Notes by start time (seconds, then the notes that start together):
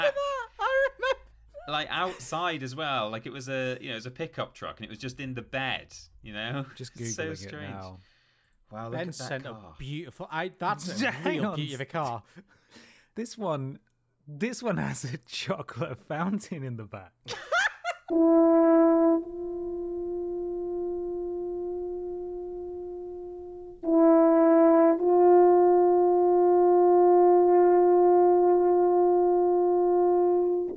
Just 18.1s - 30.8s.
18.10 E4
19.22 F4
23.83 E4
24.98 F4